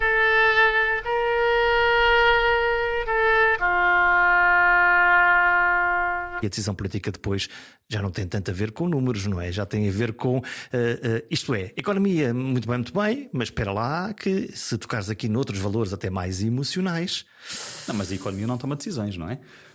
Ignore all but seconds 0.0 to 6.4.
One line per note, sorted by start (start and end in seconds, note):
0.00 1.01 A4
1.04 3.06 A#4
3.06 3.58 A4
3.59 6.41 F4